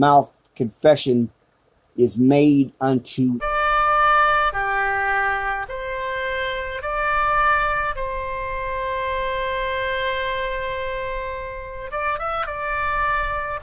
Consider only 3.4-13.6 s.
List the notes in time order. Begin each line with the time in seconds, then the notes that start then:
3.40 D5
4.52 G4
5.68 C5
6.82 D5
7.95 C5
11.91 D5
12.18 E5
12.46 D5